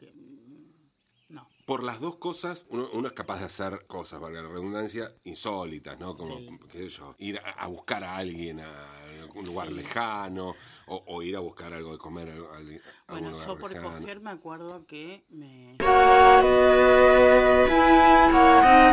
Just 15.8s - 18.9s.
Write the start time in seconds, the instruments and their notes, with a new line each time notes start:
15.80 cello A#3, clarinet F#4, viola C#5, flute F#5
16.40 cello B3, viola B4, flute D#5
17.68 cello E4, clarinet E4, flute G#5
18.31 cello A#3, viola C#5, flute F#5
18.62 cello C4, clarinet D#4, viola D#5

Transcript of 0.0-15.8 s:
que... mm, No. Por las dos cosas, uno, uno es capaz de hacer cosas, valga la redundancia, insólitas, ¿no? Como, Sí. qué sé yo, ir a, a buscar a alguien a algún lugar Sí. lejano, o, o ir a buscar algo de comer a, a Bueno, lugar yo por lejano. coger me acuerdo que me